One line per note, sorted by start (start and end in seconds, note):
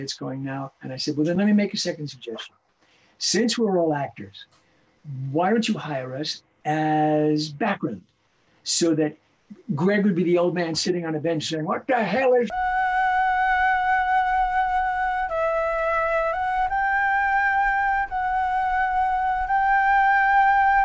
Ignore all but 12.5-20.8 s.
12.50 15.29 F#5
15.29 16.32 E5
16.32 16.67 F#5
16.69 18.08 G5
18.08 19.47 F#5
19.47 20.84 G5